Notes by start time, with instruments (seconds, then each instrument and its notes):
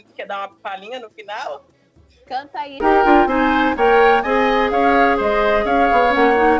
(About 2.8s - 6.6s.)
2.80 bassoon D#4, clarinet G4, oboe A#4, flute G5
3.04 bassoon D4, clarinet F4
3.25 bassoon C4, clarinet D#4, oboe C5, flute G#5
3.76 bassoon A#3, clarinet A#4, oboe C#5, flute G5
4.22 bassoon C4, clarinet G#4, oboe D#5, flute G#5
4.70 bassoon C#4, oboe C#5, flute F5
5.17 bassoon G#3, oboe C5, flute D#5
5.64 bassoon C#4, oboe C#5, flute F5
5.92 bassoon B3
6.09 bassoon A#3, clarinet C#4, flute F#5
6.36 clarinet D#4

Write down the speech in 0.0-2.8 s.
quer dar uma palhinha no final? Canta aí,